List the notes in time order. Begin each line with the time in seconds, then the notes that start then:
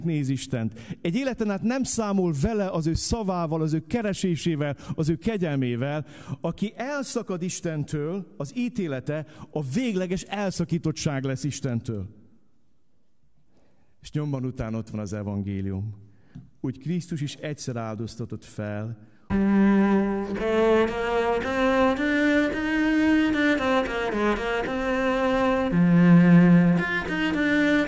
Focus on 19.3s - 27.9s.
19.30 G3
20.39 A3
20.88 A#3
21.43 C4
21.97 D4
22.53 D#4
23.33 D4
23.58 C4
23.86 A#3
24.12 G#3
24.36 A#3
24.66 C4
25.71 F3
26.79 F4
27.08 D#4
27.34 D4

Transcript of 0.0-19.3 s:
néz Istent, egy életen át nem számol vele az ő szavával, az ő keresésével, az ő kegyelmével, aki elszakad Istentől, az ítélete a végleges elszakítottság lesz Istentől. És nyomban után ott van az evangélium. Úgy Krisztus is egyszer áldoztatott fel,